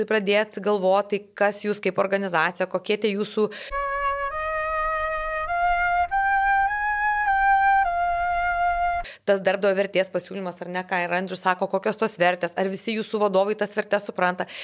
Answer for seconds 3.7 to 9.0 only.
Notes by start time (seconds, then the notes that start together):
3.71 C#5
4.30 D#5
5.47 F5
6.10 G5
6.67 G#5
7.26 G5
7.84 F5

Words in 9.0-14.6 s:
tas darbdavio vertės pasiūlymas ar ne, ką ir Andrius sako, kokios tos vertės, ar visi jūsų vadovai tas vertės supranta.